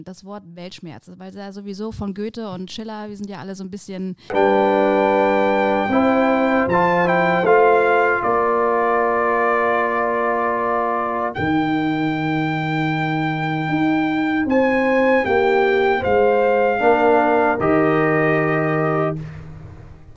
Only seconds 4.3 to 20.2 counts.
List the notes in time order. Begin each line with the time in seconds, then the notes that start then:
4.30 G3 D4 B4 G5
5.88 C4 E4 C5
6.66 F3 F4 A5
7.05 E4 G5
7.42 A3 F4 F5
8.23 A#3 A#4 D5
11.34 D#3 D#4 G5
13.68 D#4
14.45 C4 C5 G#5
15.24 A#3 G4 G5
15.99 C5 F5
16.05 G#3
16.79 A#3 D4 A#4
17.59 D#3 G4 D#5